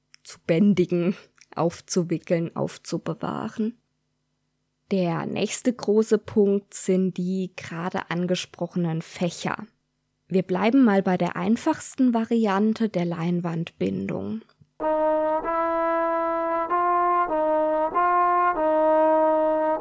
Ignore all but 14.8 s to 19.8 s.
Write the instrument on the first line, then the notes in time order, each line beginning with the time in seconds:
trombone
14.80 D#4
15.44 E4
16.69 F4
17.28 D#4
17.94 F4
18.55 D#4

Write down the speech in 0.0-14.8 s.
zu bändigen, aufzuwickeln, aufzubewahren. Der nächste große Punkt sind die gerade angesprochenen Fächer. Wir bleiben mal bei der einfachsten Variante der Leinwandbindung.